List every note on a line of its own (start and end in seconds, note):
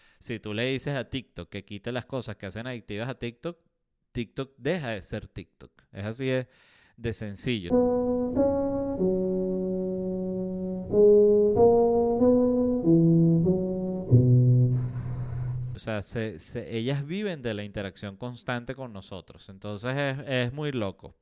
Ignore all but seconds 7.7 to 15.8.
7.70 8.34 B3
8.35 8.98 C#4
8.98 10.89 F#3
10.91 11.55 G#3
11.55 12.19 A#3
12.19 12.83 B3
12.83 13.43 E3
13.43 14.07 F#3
14.11 14.74 B2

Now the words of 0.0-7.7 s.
si tú le dices a TikTok que quite las cosas que hacen adictivas a TikTok, TikTok deja de ser TikTok. Es así de, sencillo.